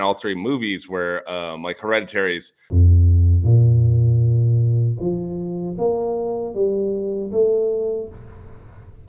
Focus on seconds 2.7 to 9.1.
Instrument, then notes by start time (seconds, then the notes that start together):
tuba
2.70 F2
3.43 A#2
4.99 F3
5.78 A#3
6.54 G3
7.31 A3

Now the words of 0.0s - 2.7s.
all three movies where, um, like Hereditary's